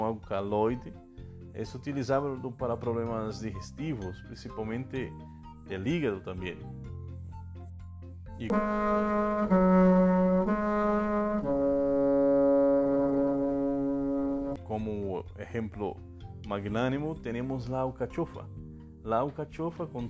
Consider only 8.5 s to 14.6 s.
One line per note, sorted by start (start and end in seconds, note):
8.50 9.47 G#3
9.49 10.45 F#3
10.45 11.41 G#3
11.41 14.56 C#3